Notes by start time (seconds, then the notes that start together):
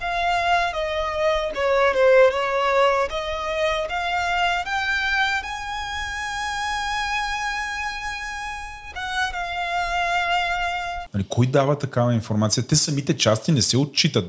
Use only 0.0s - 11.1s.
0.00 F5
0.73 D#5
1.54 C#5
1.94 C5
2.31 C#5
3.10 D#5
3.89 F5
4.65 G5
5.42 G#5
8.95 F#5
9.32 F5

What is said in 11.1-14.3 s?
Нали, кой дава такава информация? Те самите части не се отчитат.